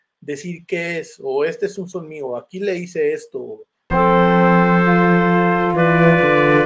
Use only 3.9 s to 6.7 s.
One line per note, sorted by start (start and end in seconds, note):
3.90 5.73 F3
3.90 4.82 C4
3.90 5.75 A4
3.90 5.74 C5
4.82 6.65 F4
5.73 6.20 E3
5.73 6.65 B4
5.73 6.65 D5
6.22 6.65 D3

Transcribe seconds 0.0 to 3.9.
decir qué es, o este es un son mío, aquí le hice esto,